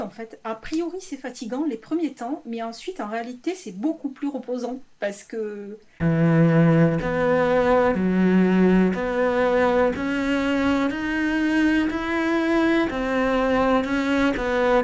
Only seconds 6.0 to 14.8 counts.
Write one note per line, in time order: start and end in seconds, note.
6.00 6.98 E3
7.01 7.94 B3
7.94 8.93 F#3
8.93 9.92 B3
9.96 10.90 C#4
10.90 11.88 D#4
11.90 12.88 E4
12.90 13.84 C4
13.84 14.33 C#4
14.37 14.84 B3